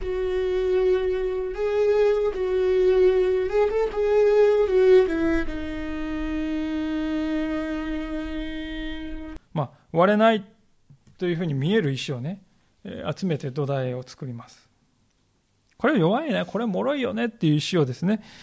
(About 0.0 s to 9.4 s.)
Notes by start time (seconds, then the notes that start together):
0.01 F#4
1.54 G#4
2.33 F#4
3.49 G#4
3.69 A4
3.92 G#4
4.67 F#4
5.07 E4
5.46 D#4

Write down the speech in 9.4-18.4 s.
まあ、割れないというふうに見える石をね、集めて土台を作ります。これ弱いね、これ脆いよねっていう石をですね、